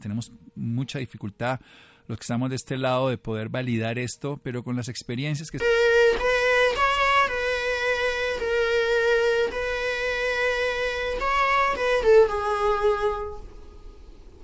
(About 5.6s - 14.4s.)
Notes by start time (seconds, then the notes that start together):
5.60 A#4
6.19 B4
6.75 C#5
7.28 B4
8.39 A#4
9.51 B4
11.20 C#5
11.76 B4
12.03 A4
12.28 G#4